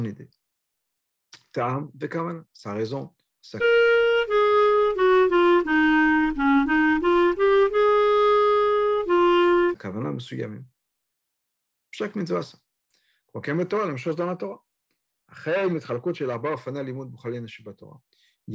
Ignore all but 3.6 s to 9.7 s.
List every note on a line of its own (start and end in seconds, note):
3.60 4.27 A#4
4.27 4.95 G#4
4.95 5.29 F#4
5.29 5.63 F4
5.64 6.32 D#4
6.35 6.65 C#4
6.65 6.99 D#4
7.00 7.34 F4
7.36 7.70 G4
7.70 9.05 G#4
9.05 9.74 F4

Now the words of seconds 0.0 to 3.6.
idée. sa raison, sa